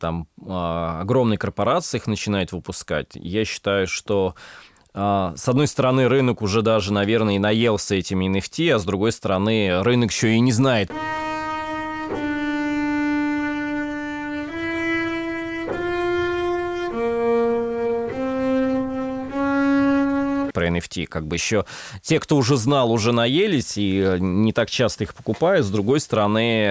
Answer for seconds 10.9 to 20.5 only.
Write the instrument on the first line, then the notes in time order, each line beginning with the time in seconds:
double bass
10.90 D#4
12.13 D4
14.48 E4
15.72 F4
16.91 A#3
18.11 C4
19.29 C#4